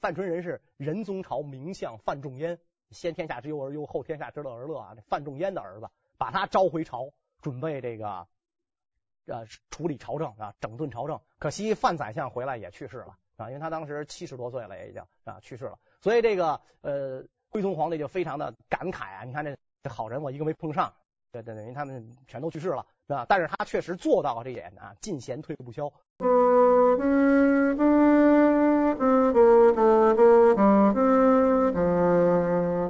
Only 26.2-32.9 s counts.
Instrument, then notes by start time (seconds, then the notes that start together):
bassoon
26.20 B3
26.96 C#4
27.77 D4
28.98 C4
29.33 A#3
29.75 A3
30.15 A#3
30.55 G3
30.93 C4
31.74 F3